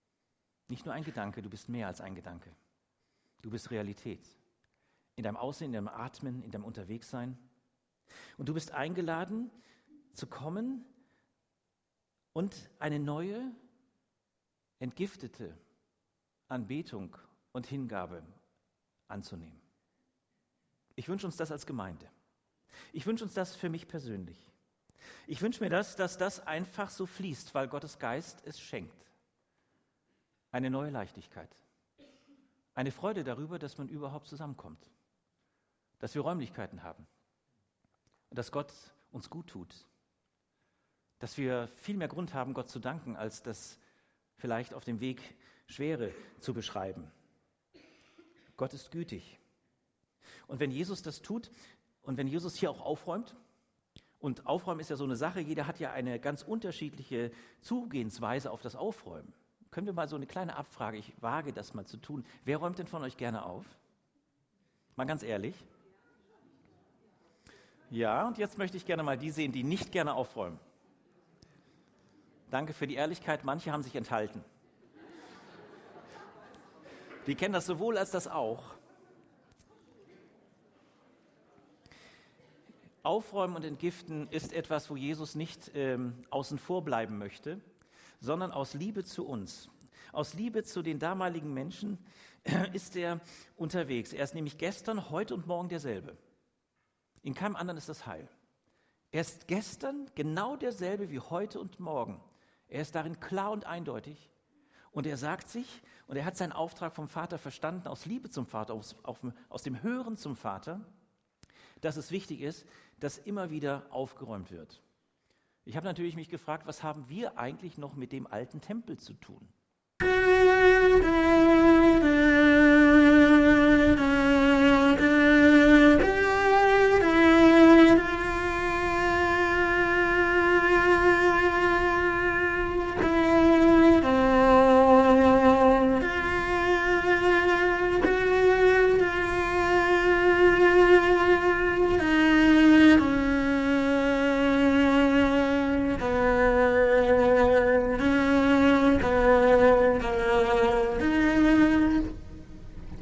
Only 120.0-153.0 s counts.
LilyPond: \new Staff \with { instrumentName = "cello" } { \time 4/4 \tempo 4 = 60 fis'4 e'4 d'2 | cis'4 d'4 g'4 e'4 | f'1~ | f'4 e'4 c'2 |
f'2 fis'4 f'4~ | f'2 dis'4 cis'4~ | cis'2 b2 | cis'4 b4 ais4 dis'4 | }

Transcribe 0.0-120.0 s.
Nicht nur ein Gedanke, du bist mehr als ein Gedanke. Du bist Realität. In deinem Aussehen, in deinem Atmen, in deinem Unterwegssein. Und du bist eingeladen zu kommen und eine neue, entgiftete Anbetung und Hingabe anzunehmen. Ich wünsche uns das als Gemeinde. Ich wünsche uns das für mich persönlich. Ich wünsche mir das, dass das einfach so fließt, weil Gottes Geist es schenkt. Eine neue Leichtigkeit. Eine Freude darüber, dass man überhaupt zusammenkommt. Dass wir Räumlichkeiten haben. Und dass Gott uns gut tut. Dass wir viel mehr Grund haben, Gott zu danken, als das vielleicht auf dem Weg Schwere zu beschreiben. Gott ist gütig. Und wenn Jesus das tut und wenn Jesus hier auch aufräumt, und Aufräumen ist ja so eine Sache, jeder hat ja eine ganz unterschiedliche Zugehensweise auf das Aufräumen. Können wir mal so eine kleine Abfrage, ich wage das mal zu tun. Wer räumt denn von euch gerne auf? Mal ganz ehrlich. Ja, und jetzt möchte ich gerne mal die sehen, die nicht gerne aufräumen. Danke für die Ehrlichkeit, manche haben sich enthalten. Die kennen das sowohl als das auch. Aufräumen und Entgiften ist etwas, wo Jesus nicht ähm, außen vor bleiben möchte, sondern aus Liebe zu uns. Aus Liebe zu den damaligen Menschen ist er unterwegs. Er ist nämlich gestern, heute und morgen derselbe. In keinem anderen ist das Heil. Er ist gestern genau derselbe wie heute und morgen. Er ist darin klar und eindeutig. Und er sagt sich, und er hat seinen Auftrag vom Vater verstanden, aus Liebe zum Vater, aus, aus dem Hören zum Vater, dass es wichtig ist, dass immer wieder aufgeräumt wird. Ich habe natürlich mich gefragt, was haben wir eigentlich noch mit dem alten Tempel zu tun?